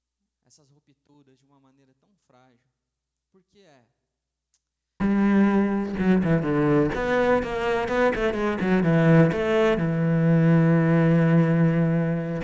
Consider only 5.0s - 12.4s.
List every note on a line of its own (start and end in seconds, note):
5.00 5.95 G3
5.98 6.22 F#3
6.23 6.42 E3
6.42 6.90 D3
6.95 7.42 B3
7.42 7.88 A#3
7.88 8.12 B3
8.15 8.33 A3
8.33 8.57 G#3
8.60 8.83 F#3
8.83 9.31 E3
9.32 9.77 A3
9.77 12.41 E3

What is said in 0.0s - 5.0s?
essas rupturas de uma maneira tão frágil. Por que é?